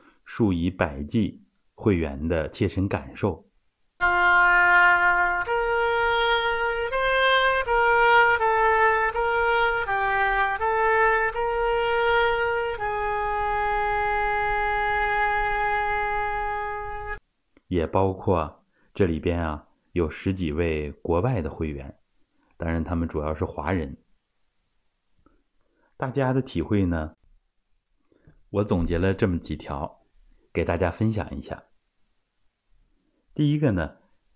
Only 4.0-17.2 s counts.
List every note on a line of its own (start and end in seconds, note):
4.00 5.45 F4
5.46 6.91 A#4
6.91 7.64 C5
7.66 8.39 A#4
8.39 9.12 A4
9.14 9.86 A#4
9.86 10.59 G4
10.59 11.32 A4
11.34 12.78 A#4
12.78 17.17 G#4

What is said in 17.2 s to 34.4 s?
也包括这里边啊有十几位国外的会员，当然他们主要是华人。大家的体会呢，我总结了这么几条，给大家分享一下。第一个呢，